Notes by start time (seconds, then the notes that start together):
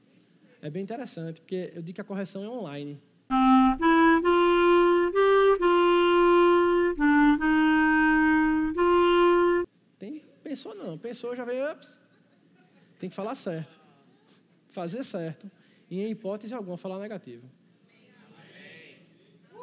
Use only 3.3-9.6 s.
3.30 C4
3.79 E4
4.21 F4
5.12 G4
5.59 F4
6.95 D4
7.37 D#4
8.74 F4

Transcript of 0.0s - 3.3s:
É bem interessante, porque eu digo que a correção é online.